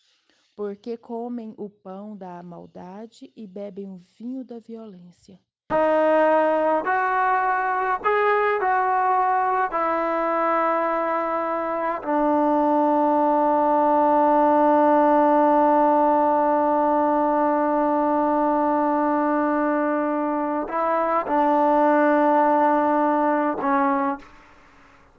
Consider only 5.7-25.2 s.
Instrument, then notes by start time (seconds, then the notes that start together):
trombone
5.70 D#4
6.84 F#4
8.04 G#4
8.60 F#4
9.71 E4
12.02 D4
20.68 E4
21.26 D4
23.61 C#4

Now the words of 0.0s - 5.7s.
porque comem o pão da maldade e bebem o vinho da violência.